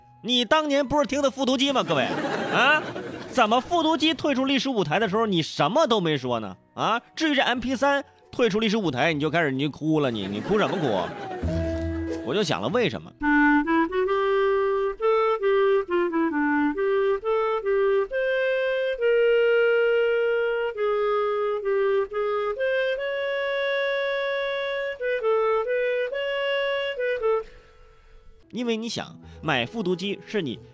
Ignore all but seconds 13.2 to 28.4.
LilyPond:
\new Staff \with { instrumentName = "clarinet" } { \time 4/4 \tempo 4 = 135 d'4 e'8 fis'8 g'2 | a'4 g'4 f'8 e'8 d'4 | g'4 a'4 g'4 c''4~ | c''4 ais'2.~ |
ais'4 gis'2 g'4 | gis'4 c''4 cis''2~ | cis''2~ cis''8 b'8 a'4 | b'4 cis''2 b'8 a'8 | }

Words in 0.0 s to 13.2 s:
你当年不是听的复读机吗？各位啊，怎么复读机退出历史舞台的时候你什么都没说呢？啊，至于这 MP3 退出历史舞台，你就开始你就哭了，你你哭什么哭？我就想了，为什么？